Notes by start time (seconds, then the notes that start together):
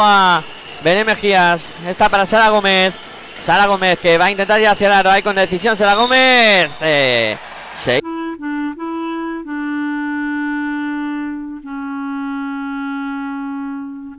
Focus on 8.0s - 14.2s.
8.00 E4
8.38 D4
8.76 E4
9.44 D4
11.62 C#4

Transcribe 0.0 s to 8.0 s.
a Bené Mejías. Está para Sara Gómez. Sara Gómez que va a intentar ir hacia el. Ahí con decisión Sara Gómez. Eh, se